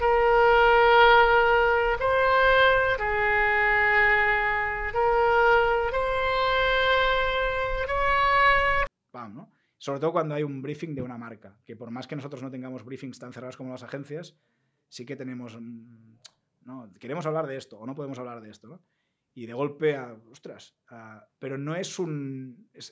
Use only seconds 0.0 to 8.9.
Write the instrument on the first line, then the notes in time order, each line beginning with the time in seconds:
oboe
0.00 A#4
1.99 C5
2.98 G#4
4.93 A#4
5.92 C5
7.87 C#5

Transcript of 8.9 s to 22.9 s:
pam, ¿no? Sobre todo cuando hay un briefing de una marca, que por más que nosotros no tengamos briefings tan cerrados como las agencias, sí que tenemos, mm, no, queremos hablar de esto o no podemos hablar de esto. Y de golpe, a, ostras, a- pero no es un,